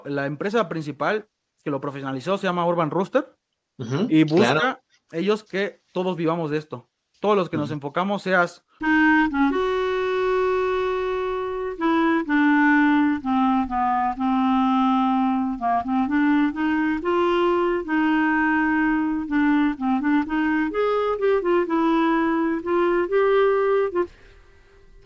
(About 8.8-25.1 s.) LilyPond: \new Staff \with { instrumentName = "clarinet" } { \time 4/4 \tempo 4 = 126 dis'4 cis'8 fis'2~ fis'8~ | fis'2~ fis'16 e'4 d'8.~ | d'4~ d'16 c'4 b4 c'8.~ | c'2~ c'16 ais8 c'8 d'8.~ |
d'16 dis'4 f'4.~ f'16 dis'4~ | dis'2 d'4 c'8 d'8 | dis'4 gis'4 g'8 f'8 e'4~ | e'4 f'4 g'4.~ g'16 f'16 | }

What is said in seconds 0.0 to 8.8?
La empresa principal que lo profesionalizó se llama Urban Rooster y busca ellos que todos vivamos de esto. Todos los que nos enfocamos, seas